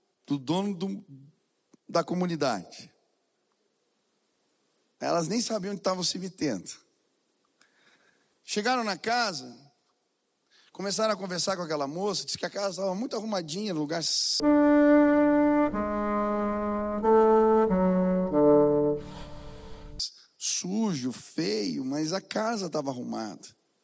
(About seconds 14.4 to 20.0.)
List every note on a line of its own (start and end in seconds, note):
14.40 15.70 D4
15.72 17.01 G#3
17.01 17.67 A3
17.68 18.30 F#3
18.30 18.95 D3